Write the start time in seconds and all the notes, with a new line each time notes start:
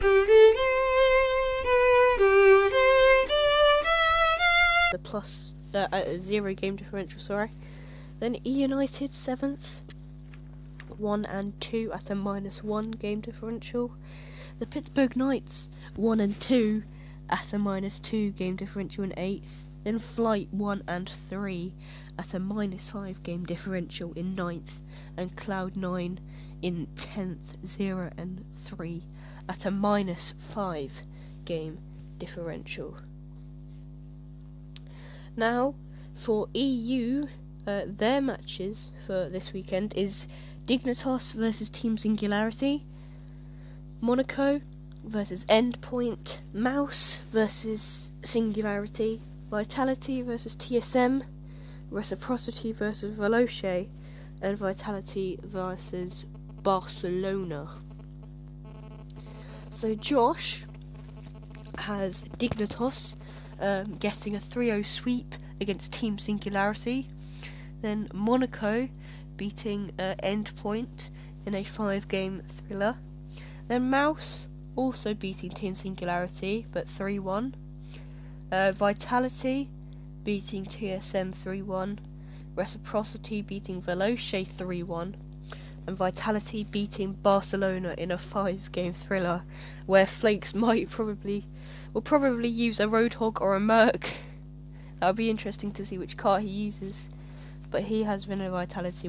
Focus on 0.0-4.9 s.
0.01 G4
0.27 A4
0.54 C5
1.64 B4
2.18 G4
2.71 C5
3.28 D5
3.84 E5
4.38 F5